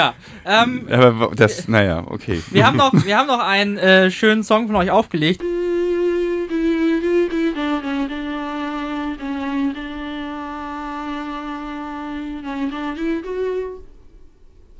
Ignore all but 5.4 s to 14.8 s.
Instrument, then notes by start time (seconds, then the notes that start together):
viola
5.40 F4
6.49 E4
7.01 F4
7.31 E4
7.54 D4
7.81 C#4
8.08 D4
9.19 C#4
9.74 D4
12.43 C#4
12.71 D4
12.96 E4
13.23 F#4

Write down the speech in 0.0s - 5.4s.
Ja. Ähm, aber das, naja, okay. Wir haben noch, wir haben noch einen äh, schönen Song von euch aufgelegt.